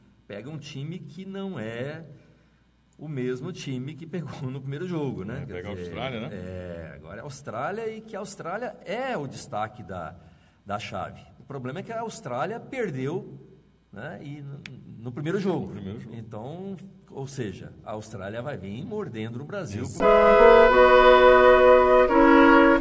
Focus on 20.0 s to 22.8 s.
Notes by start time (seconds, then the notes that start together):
20.00 G#3 G#4 B4 E5
20.37 A#3
20.68 B3 F#4 D#5
22.08 C#4 E4 A#4 C#5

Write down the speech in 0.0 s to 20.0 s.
pega um time que não é o mesmo time que pegou no primeiro jogo, né? É, pega? É, é? É, pega a Austrália, né? É, agora é a Austrália e que a Austrália é o destaque da, da chave. O problema é que a Austrália perdeu né? E no, no, primeiro jogo. No primeiro jogo. Então, ou seja, a Austrália vai vir mordendo no Brasil, Exatamente.